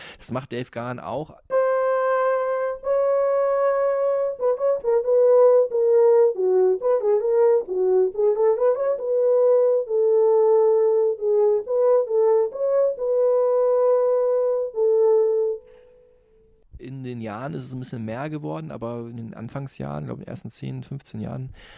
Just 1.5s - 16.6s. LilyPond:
\new Staff \with { instrumentName = "horn" } { \time 4/4 \tempo 4 = 136 c''2. cis''4~ | cis''2~ cis''8 b'8 cis''8 ais'8 | b'4. ais'4. fis'4 | b'8 gis'8 ais'4 fis'4 gis'8 a'8 |
b'8 cis''8 b'2 a'4~ | a'2 gis'4 b'4 | a'4 cis''4 b'2~ | b'2 a'2 | }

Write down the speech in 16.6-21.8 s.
In den Jahren ist es ein bisschen mehr geworden, aber in den Anfangsjahren, glaube ich, in den ersten 10, 15 Jahren,